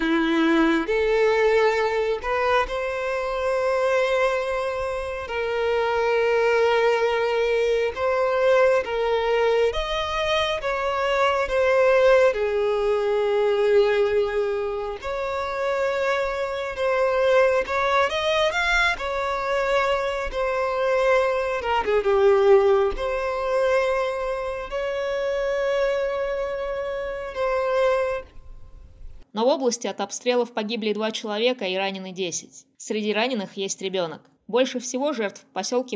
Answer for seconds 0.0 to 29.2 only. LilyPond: \new Staff \with { instrumentName = "violin" } { \time 4/4 \tempo 4 = 68 e'4 a'4. b'8 c''4~ | c''2 ais'2~ | ais'4 c''4 ais'4 dis''4 | cis''4 c''4 gis'2~ |
gis'4 cis''2 c''4 | cis''8 dis''8 f''8 cis''4. c''4~ | c''8 ais'16 gis'16 g'4 c''2 | cis''2. c''4 | }